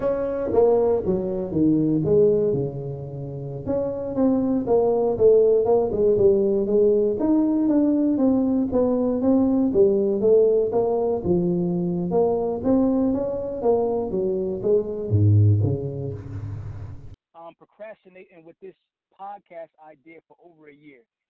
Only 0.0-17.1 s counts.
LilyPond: \new Staff \with { instrumentName = "tuba" } { \time 4/4 \tempo 4 = 119 cis'4 ais4 fis4 dis4 | gis4 cis2~ cis16 cis'8.~ | cis'16 c'4 ais4 a4 ais8 gis16~ | gis16 g4 gis4 dis'4 d'8.~ |
d'16 c'4 b4 c'4 g8.~ | g16 a4 ais4 f4.~ f16 | ais4 c'4 cis'4 ais4 | fis4 gis4 gis,4 cis4 | }